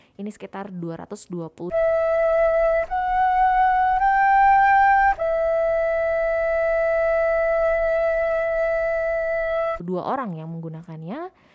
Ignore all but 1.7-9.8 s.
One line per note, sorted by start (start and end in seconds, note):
1.70 2.85 E5
2.88 3.99 F#5
3.99 5.14 G5
5.17 9.79 E5